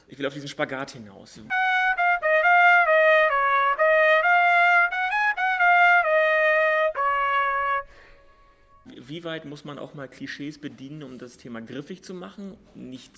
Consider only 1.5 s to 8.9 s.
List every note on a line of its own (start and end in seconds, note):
1.50 1.95 F#5
1.97 2.19 F5
2.21 2.42 D#5
2.42 2.86 F5
2.86 3.29 D#5
3.29 3.75 C#5
3.78 4.22 D#5
4.22 4.90 F5
4.91 5.10 F#5
5.10 5.33 G#5
5.36 5.59 F#5
5.59 6.03 F5
6.03 6.93 D#5
6.95 7.85 C#5